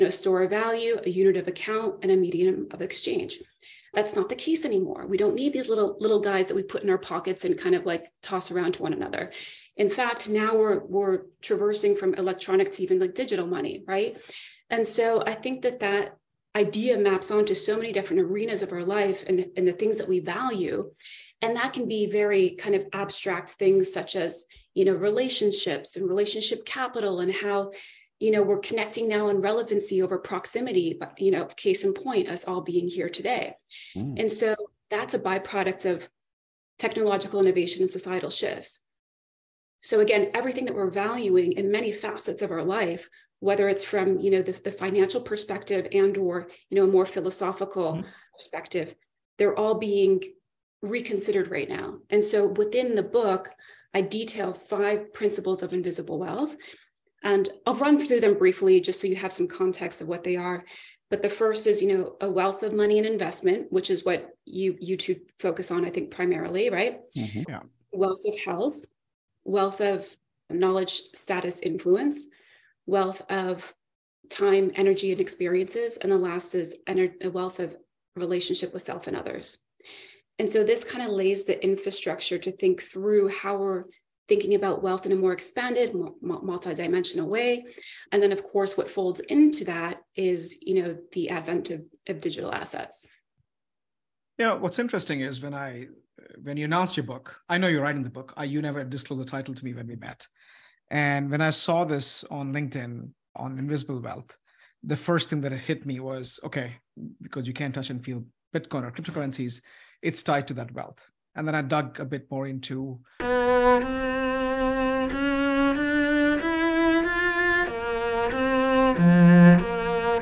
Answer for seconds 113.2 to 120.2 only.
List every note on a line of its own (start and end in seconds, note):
113.20 113.82 B3
113.82 115.09 C4
115.12 115.75 C#4
115.75 116.39 D4
116.41 117.04 E4
117.04 117.67 F4
117.67 118.30 A#3
118.31 118.95 C4
118.97 119.59 F3
119.59 120.21 A#3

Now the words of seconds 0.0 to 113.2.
know, store of value, a unit of account, and a medium of exchange. That's not the case anymore. We don't need these little little guys that we put in our pockets and kind of like toss around to one another. In fact, now we're we're traversing from electronic to even like digital money, right? And so I think that that idea maps onto so many different arenas of our life and, and the things that we value. And that can be very kind of abstract things such as, you know, relationships and relationship capital and how you know we're connecting now on relevancy over proximity but you know case in point us all being here today mm. and so that's a byproduct of technological innovation and societal shifts so again everything that we're valuing in many facets of our life whether it's from you know the, the financial perspective and or you know a more philosophical mm. perspective they're all being reconsidered right now and so within the book i detail five principles of invisible wealth and I'll run through them briefly just so you have some context of what they are. But the first is, you know, a wealth of money and investment, which is what you you two focus on, I think, primarily, right? Mm-hmm. Yeah. Wealth of health, wealth of knowledge, status, influence, wealth of time, energy, and experiences, and the last is a wealth of relationship with self and others. And so this kind of lays the infrastructure to think through how we're thinking about wealth in a more expanded, multi-dimensional way. And then, of course, what folds into that is, you know, the advent of, of digital assets. Yeah, what's interesting is when I when you announced your book, I know you're writing the book. I, you never disclosed the title to me when we met, and when I saw this on LinkedIn on Invisible Wealth, the first thing that hit me was okay, because you can't touch and feel Bitcoin or cryptocurrencies, it's tied to that wealth. And then I dug a bit more into